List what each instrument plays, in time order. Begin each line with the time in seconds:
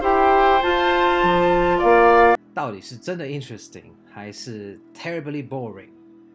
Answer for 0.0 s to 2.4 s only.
0.00 bassoon E4, clarinet G4, oboe C5, flute G5
0.61 clarinet F4, bassoon F4, flute A5
1.23 bassoon F3
1.78 bassoon A#3, oboe D5, flute F5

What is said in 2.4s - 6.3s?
到底是真的 interesting 还是 terribly boring？